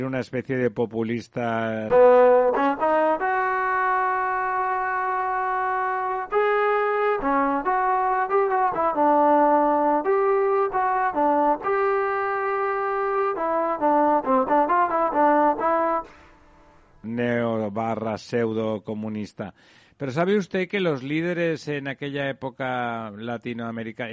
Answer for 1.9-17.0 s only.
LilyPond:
\new Staff \with { instrumentName = "trombone" } { \time 4/4 \tempo 4 = 136 b4. cis'8 dis'4 fis'4~ | fis'1~ | fis'2 gis'2 | cis'4 fis'4. g'8 fis'8 e'8 |
d'2~ d'8 g'4. | fis'4 d'4 g'2~ | g'2 e'4 d'4 | c'8 d'8 f'8 e'8 d'4 e'4 | }